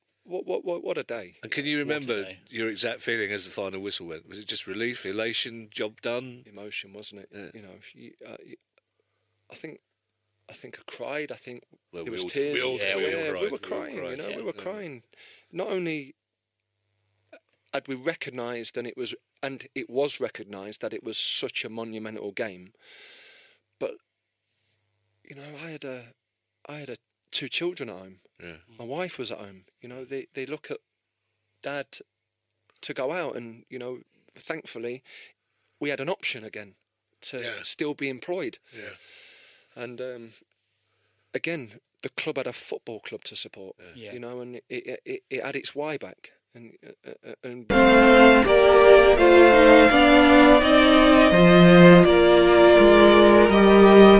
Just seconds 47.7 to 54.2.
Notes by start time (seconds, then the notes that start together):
47.70 A3 C4 C5 F5
48.44 A#3 G4 A#4 D5
49.16 A3 F4 C5 F5
49.52 D#4
49.90 B3 D4 D5
50.61 C4 D#4 D#5
51.31 F3 F4 C5
52.04 A#3 A#4 D5
52.78 G#3
53.49 G3 G4 D#5